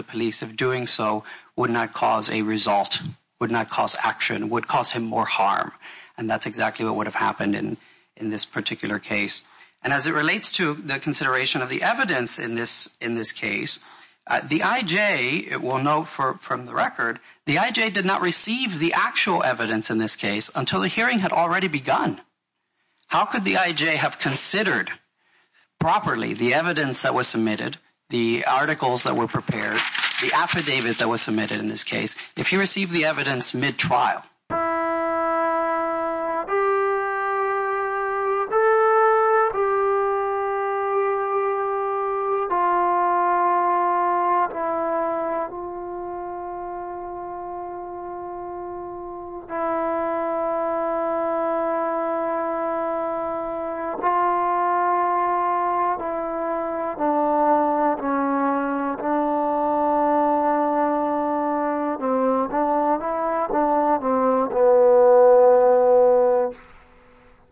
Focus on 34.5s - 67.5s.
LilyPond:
\new Staff \with { instrumentName = "trombone" } { \time 4/4 \tempo 4 = 60 e'2 g'2 | a'4 g'2. | f'2 e'4 f'4~ | f'2. e'4~ |
e'2.~ e'8 f'8~ | f'4. e'4 d'4 cis'8~ | cis'8 d'2. c'8 | d'8 e'8 d'8 c'8 b2 | }